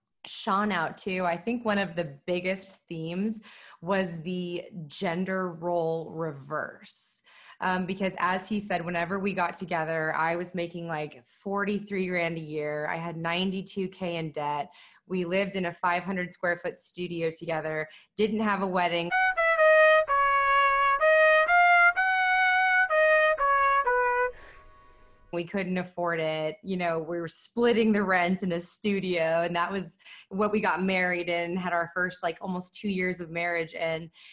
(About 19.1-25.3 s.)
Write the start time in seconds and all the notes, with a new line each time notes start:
19.10 F#5
19.36 E5
19.57 D#5
20.08 C#5
20.99 D#5
21.47 F5
21.95 F#5
22.89 D#5
23.38 C#5
23.85 B4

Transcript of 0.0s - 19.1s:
Sean out too. I think one of the biggest themes was the gender role reverse. Um, because as he said, whenever we got together, I was making like 43 grand a year. I had 92K in debt. We lived in a 500 square foot studio together, didn't have a wedding.